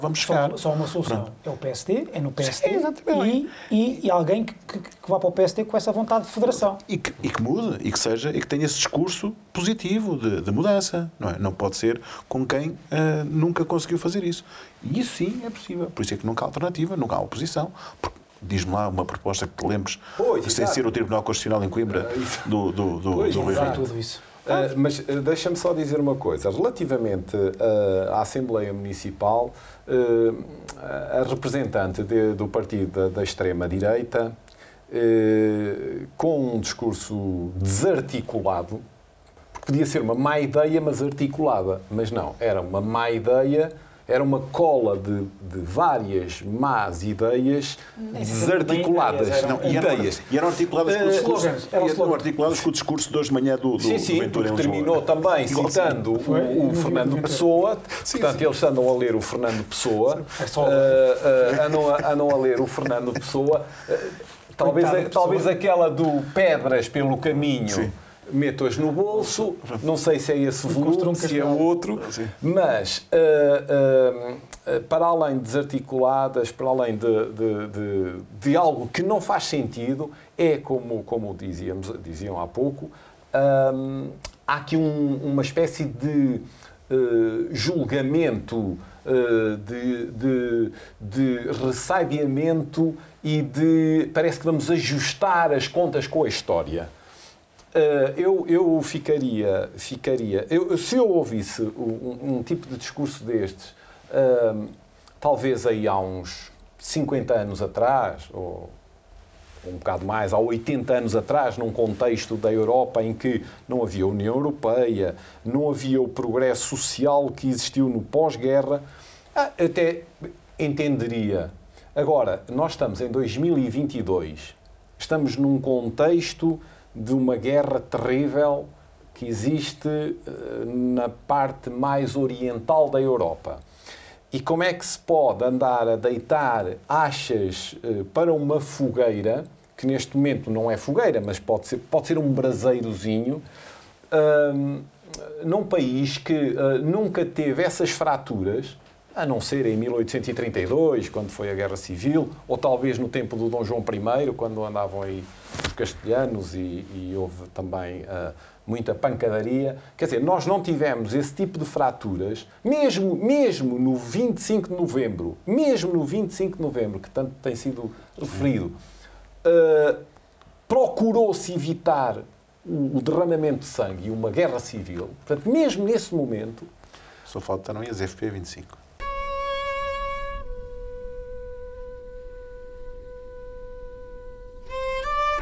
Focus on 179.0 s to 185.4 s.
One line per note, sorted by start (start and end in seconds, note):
179.00 180.42 C#5
180.42 184.70 B4
184.70 185.03 C5
185.03 185.39 D5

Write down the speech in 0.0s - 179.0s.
vamos chegar. Só, só uma solução. É o PSD, é no PSD Sim, e, e, e alguém que, que, que vá para o PSD com essa vontade de federação. E que, e que mude, e que seja, e que tenha esse discurso positivo de, de mudança, não é? Não pode ser com quem ah, nunca conseguiu fazer isso. E isso sim é possível. Por isso é que nunca há alternativa, nunca há oposição. Porque Diz-me lá uma proposta que te lembres, Pois, sem exato. ser o Tribunal Constitucional em Coimbra, isso. do, do, do, Pois, do Rui. Tudo isso. Uh, mas uh, deixa-me só dizer uma coisa. Relativamente uh, à Assembleia Municipal, a representante de- do partido da, extrema-direita, com um discurso desarticulado, podia ser uma má ideia, mas articulada. Mas não, era uma má ideia, era uma cola de, de várias más ideias desarticuladas. ideias, eram- Não, e, eram, ideias. e eram articuladas com o Eh, discurso, eram articuladas com o discurso de hoje de manhã do, do, Sim, do sim, Lisboa. terminou também Igual- citando o, o Fernando. Pessoa. Sim, Portanto, sim. eles andam a ler o Fernando Pessoa. É só- ah, ah, andam, a, andam a ler o Fernando Pessoa. Talvez, a- Pessoa. talvez aquela do Pedras pelo caminho. Sim. Meto-as no bolso, não sei se é esse volume, um se é outro, mas ah, ah, para além de desarticuladas, para além de, de, de, de algo que não faz sentido, é como, como dizíamos, diziam há pouco, hum, há aqui um- uma espécie de eh, julgamento, de, de, de ressabiamento e de. parece que vamos ajustar as contas com a história. Uh, eu, eu ficaria, ficaria eu, se eu ouvisse um, um tipo de discurso destes, um, talvez aí há uns 50 anos atrás, ou um bocado mais, há 80 anos atrás, num contexto da Europa em que não havia União Europeia, não havia o progresso social que existiu no pós-guerra, ah, até entenderia. Agora, nós estamos em 2022, estamos num contexto de uma guerra terrível que existe eh, na parte mais oriental da Europa. E como é que se pode andar a deitar achas eh, para uma fogueira, que neste momento não é fogueira, mas pode ser, pode ser um braseirozinho, hum, num país que ah, nunca teve essas fraturas, a não ser em 1832, quando foi a Guerra Civil, ou talvez no tempo do Dom João I, quando andavam aí castelhanos e, e houve também ah, muita pancadaria. Quer dizer, nós não tivemos esse tipo de fraturas, mesmo, mesmo no 25 de novembro, mesmo no 25 de novembro, que tanto tem sido referido, ah, procurou-se evitar o, o derramamento de sangue e uma guerra civil. Portanto, mesmo nesse momento, Só faltaram as FP25.